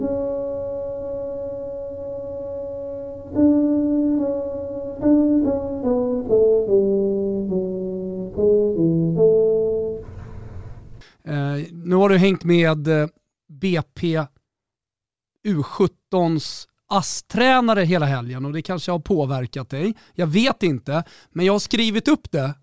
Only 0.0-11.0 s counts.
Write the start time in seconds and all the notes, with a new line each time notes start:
0.00 C#4
3.35 D4
4.17 C#4
5.01 D4
5.44 C#4
5.83 B3
6.28 A3
6.67 G3
7.48 F#3
8.36 G#3
8.75 E3
9.15 A3